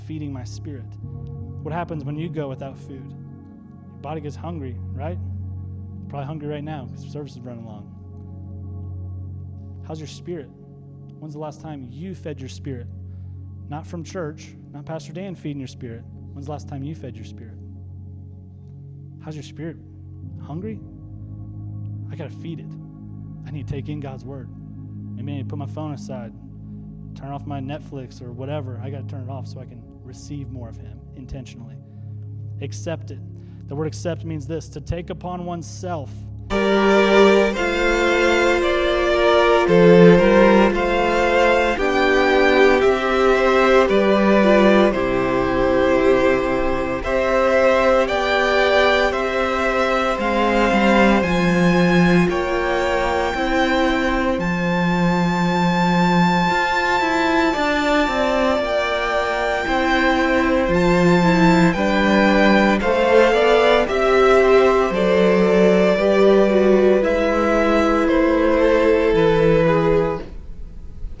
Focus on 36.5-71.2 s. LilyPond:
<<
  \new Staff \with { instrumentName = "violin" } { \time 4/4 \tempo 4 = 57 d''4 f''4 d''4 c''4 | f''4 g''4 e''4 d''4 | c''2 e''4 g''4 | e''4 f''4 gis''4 g''4~ |
g''4 a''2.~ | a''4 g''2 a''4 | g''4 f''4 e''4 d''4~ | d''4 e''4 c''4 b'4 | }
  \new Staff \with { instrumentName = "violin" } { \time 4/4 ais'4 c''4. ais'8 a'8 ais'8 | c''4 g'4. c''8 b'4 | g'2 c''4 d''4 | c''2. cis''4 |
c''1 | d''2 c''2 | b'4 c''8 d''8 e''8 c''4. | b'2~ b'8 a'4 gis'8 | }
  \new Staff \with { instrumentName = "viola" } { \time 4/4 g'4 f'2.~ | f'4 d'4 g'4. f'8 | e'2 g'2~ | g'4 c'4 f'2 |
e'4 f'2.~ | f'2 e'4 f'8 e'8 | d'4 a'4 g'4 a'4 | g'8 fis'8 e'2. | }
  \new Staff \with { instrumentName = "cello" } { \time 4/4 g4 a4 ais4 f8 g8 | a4 b4 c'4 g4 | c2 c'4 b4 | c'4 gis8 g8 f4 ais4 |
c'4 f2 f'8 e'8 | d'8 c'8 ais4 c'4 f4 | g4 a8 b8 c'4 fis4 | g4 gis4 a4 e4 | }
>>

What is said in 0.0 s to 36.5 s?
feeding my spirit. What happens when you go without food? Your body gets hungry, right? Probably hungry right now because service is running long. How's your spirit? When's the last time you fed your spirit? Not from church, not Pastor Dan feeding your spirit. When's the last time you fed your spirit? How's your spirit? Hungry? I got to feed it. I need to take in God's word. Maybe I need to put my phone aside, turn off my Netflix or whatever. I got to turn it off so I can receive more of Him intentionally. Accept it. The word accept means this to take upon oneself,